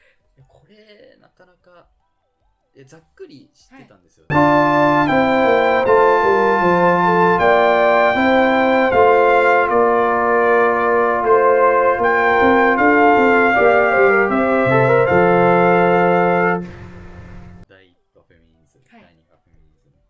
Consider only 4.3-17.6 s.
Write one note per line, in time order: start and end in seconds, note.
4.30 5.09 D4
4.30 5.07 F4
4.30 5.08 D5
4.30 5.07 A5
5.07 5.44 C4
5.07 5.84 E4
5.07 6.21 C5
5.07 5.84 G5
5.44 5.82 A#3
5.85 6.23 A3
5.85 8.14 F4
5.85 7.39 A5
6.21 6.60 G3
6.21 6.60 A#4
6.60 7.37 F3
6.60 6.99 C5
7.04 7.40 A4
7.39 8.15 A#3
7.39 8.15 D5
7.39 8.91 G5
8.14 8.92 C4
8.14 8.91 E4
8.14 9.69 C5
8.91 9.69 A3
8.91 13.54 F4
8.91 9.68 F5
9.69 11.22 A#3
9.69 11.23 A#4
9.69 11.23 D5
11.22 11.98 A3
11.22 12.01 C5
11.98 12.36 A#3
11.98 12.77 A#4
11.98 12.77 G5
12.41 12.77 C4
12.77 13.16 D4
12.77 13.53 A4
12.77 14.29 F5
13.17 13.55 C4
13.53 13.95 A#3
13.53 14.70 G4
13.53 13.91 D5
13.91 14.29 G3
13.91 14.09 C5
14.09 14.29 A#4
14.29 14.65 C4
14.29 16.61 C5
14.29 15.06 E5
14.65 15.03 C3
14.65 14.88 A4
14.88 15.07 A#4
15.06 16.64 F3
15.06 16.61 A4
15.06 16.60 F5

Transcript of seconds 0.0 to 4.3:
これ、なかなか、えざっくり知ってたんですよ。